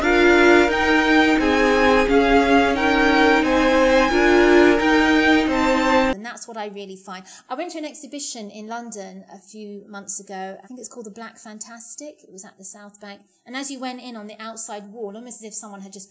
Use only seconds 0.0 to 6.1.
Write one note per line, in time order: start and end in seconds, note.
0.00 0.68 D4
0.00 0.69 F4
0.00 1.39 A#4
0.00 0.70 F5
0.68 1.36 D#4
0.68 2.06 D#4
0.68 1.39 G5
1.38 2.06 C4
1.38 2.76 G#4
1.38 2.08 G#5
2.07 2.74 C#4
2.07 3.42 C#4
2.07 2.75 F5
2.74 4.10 D#4
2.74 3.44 A#4
2.74 3.43 G5
3.42 4.10 C4
3.42 4.10 C5
3.42 4.78 G#5
4.10 4.79 D4
4.10 4.77 F4
4.10 5.47 A#4
4.77 6.13 D#4
4.77 5.47 D#4
4.77 5.46 G5
5.47 6.13 C4
5.47 6.13 C5
5.47 6.13 A5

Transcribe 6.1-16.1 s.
And that's what I really find. I went to an exhibition in London a few months ago. I think it's called The Black Fantastic. It was at the South Bank. And as you went in on the outside wall, almost as if someone had just